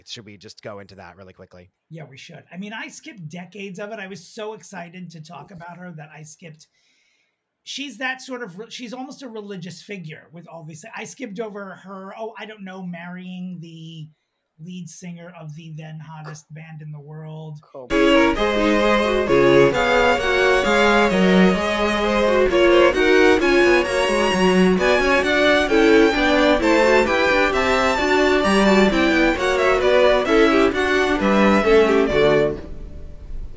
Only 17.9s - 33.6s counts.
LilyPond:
<<
  \new Staff \with { instrumentName = "violin" } { \time 4/4 \tempo 4 = 131 cis''4 dis''2 cis''4 | f''4 fis''4 f''4 dis''4~ | dis''2 cis''4 fis''4 | gis''4 ais''2 gis''4 |
fis''4 g''2 a''4 | g''4 a''2 ais''8 a''8 | g''4 fis''8 e''8 d''4 e''4 | fis''4 e''2 d''4 | }
  \new Staff \with { instrumentName = "violin" } { \time 4/4 gis'8 ais'8 c''2 gis'4 | cis''1~ | cis''4 c''4 cis''8 c''8 ais'4 | cis''2. d''8 cis''8 |
d''4 a'4 d''4 c''4 | b'4 e''4 d''2~ | d''4 cis''4 b'4 a'8 g'8 | fis'4 b'4 a'8 g'8 fis'4 | }
  \new Staff \with { instrumentName = "viola" } { \time 4/4 e'4 gis'8 dis'8 gis'8 fis'8 f'4 | gis'4 fis'4 gis'4 ais'4 | gis'4. fis'8 f'4 fis'4 | f'4 fis'2.~ |
fis'4 e'4 d'4 e'8 fis'8 | g'2 fis'4 g'8 fis'8 | e'4 fis'2 e'4 | d'2 cis'4 a4 | }
  \new Staff \with { instrumentName = "cello" } { \time 4/4 cis'4 gis2 cis4 | b4 ais4 gis4 fis4 | gis2 ais4 dis'4 | cis'8 b8 ais8 gis8 fis4 b8 cis'8 |
d'4 cis'4 b4 a4 | e'8 d'8 c'4 d'4 g4 | c'8 b8 ais4 b4 cis'4 | d'4 g4 a4 d4 | }
>>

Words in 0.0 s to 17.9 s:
Should we just go into that really quickly? Yeah, we should. I mean, I skipped decades of it. I was so excited to talk about her that I skipped. She's that sort of, she's almost a religious figure with all these. I skipped over her, oh, I don't know, marrying the lead singer of the then hottest band in the world, Cool.